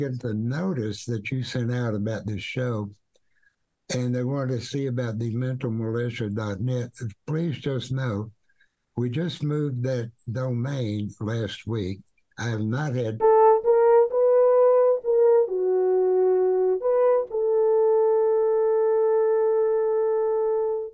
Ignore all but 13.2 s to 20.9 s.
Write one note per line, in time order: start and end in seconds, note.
13.20 13.63 A4
13.64 14.09 A#4
14.10 15.01 B4
15.04 15.47 A#4
15.47 16.81 F#4
16.81 17.26 B4
17.30 20.94 A4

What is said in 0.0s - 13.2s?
gets the notice that you sent out about this show and they want to see about the mentalmilitia.net, please just know we just moved that domain last week. I have not had